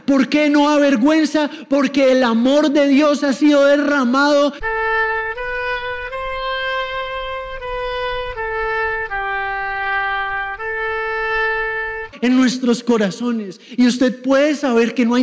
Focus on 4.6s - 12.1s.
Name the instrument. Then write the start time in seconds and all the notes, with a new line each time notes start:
oboe
4.62 A4
5.36 B4
6.10 C5
7.60 B4
8.35 A4
9.09 G4
10.58 A4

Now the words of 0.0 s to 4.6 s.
¿Por qué no avergüenza? Porque el amor de Dios ha sido derramado